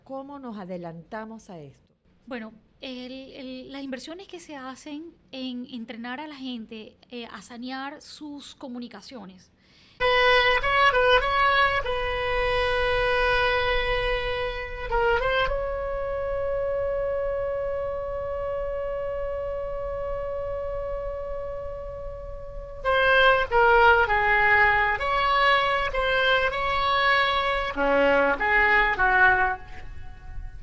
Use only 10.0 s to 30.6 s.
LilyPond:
\new Staff \with { instrumentName = "oboe" } { \time 4/4 \tempo 4 = 98 b'4 cis''8 b'8 cis''4 b'4~ | b'1 | ais'8 c''8 cis''2.~ | cis''1~ |
cis''1~ | cis''4 c''4 ais'4 gis'4~ | gis'8 cis''4. c''4 cis''4~ | cis''4 cis'4 gis'4 fis'4 | }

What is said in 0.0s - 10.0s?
¿Cómo nos adelantamos a esto? Bueno, las inversiones que se hacen en entrenar a la gente eh, a sanear sus comunicaciones